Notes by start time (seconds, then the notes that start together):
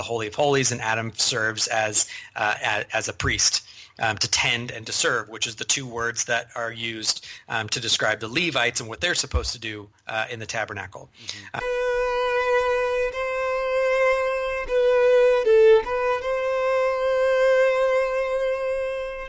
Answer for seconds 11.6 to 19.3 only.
11.60 B4
13.12 C5
14.68 B4
15.45 A4
15.84 B4
16.21 C5